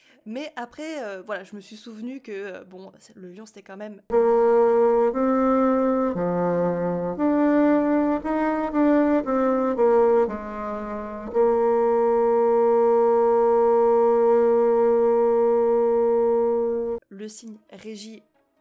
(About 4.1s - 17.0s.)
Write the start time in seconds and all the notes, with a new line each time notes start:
4.10 A#3
5.12 C4
6.14 F3
7.16 D4
8.23 D#4
8.72 D4
9.24 C4
9.76 A#3
10.27 G#3
11.33 A#3